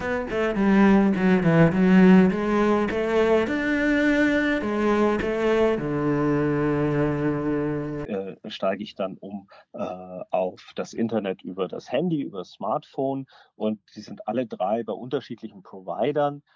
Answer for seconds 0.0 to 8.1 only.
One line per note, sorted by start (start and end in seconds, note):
0.00 0.26 B3
0.30 0.55 A3
0.55 1.12 G3
1.16 1.43 F#3
1.43 1.72 E3
1.72 2.30 F#3
2.31 2.88 G#3
2.90 3.47 A3
3.47 4.61 D4
4.61 5.19 G#3
5.21 5.78 A3
5.78 8.05 D3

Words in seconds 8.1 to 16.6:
äh, steige ich dann um äh, auf das Internet über das Handy, über das Smartphone. Und die sind alle drei bei unterschiedlichen Providern,